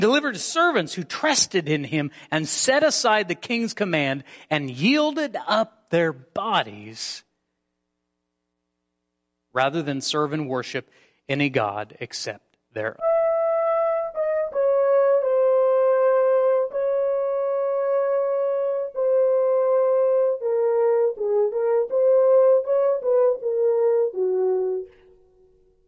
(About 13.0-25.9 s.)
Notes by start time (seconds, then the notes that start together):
13.00 E5
14.14 D#5
14.52 C#5
15.22 C5
16.70 C#5
18.94 C5
20.40 A#4
21.16 G#4
21.51 A#4
21.90 C5
22.64 C#5
23.02 B4
23.42 A#4
24.13 F#4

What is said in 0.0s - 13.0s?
delivered his servants who trusted in him and set aside the king's command and yielded up their bodies rather than serve and worship any God except their